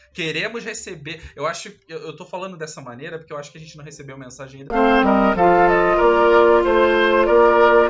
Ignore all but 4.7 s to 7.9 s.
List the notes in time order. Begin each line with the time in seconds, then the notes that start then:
4.70 A3 C4 C5 F5
5.02 G3 A#4 D#5
5.34 F3 F4 A4 F5
5.68 D#5
5.97 A#3 A#4 D5
6.64 A3 C5
7.25 A#3 A#4 D5